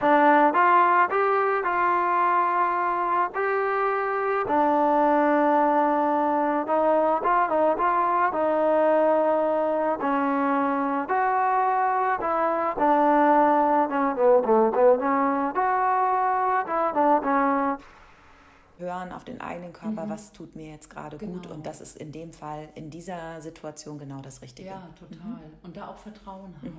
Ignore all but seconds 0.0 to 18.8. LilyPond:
\new Staff \with { instrumentName = "trombone" } { \time 4/4 \tempo 4 = 108 d'4 f'4 g'4 f'4~ | f'2 g'2 | d'1 | dis'4 f'8 dis'8 f'4 dis'4~ |
dis'2 cis'2 | fis'2 e'4 d'4~ | d'4 cis'8 b8 a8 b8 cis'4 | fis'2 e'8 d'8 cis'4 | }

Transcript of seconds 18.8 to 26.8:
hören auf den eigenen Körper, mhm. was tut mir jetzt gerade genau. gut. Und das ist in dem Fall, in dieser Situation genau das Richtige. Ja, total. Mhm. Und da auch Vertrauen mhm.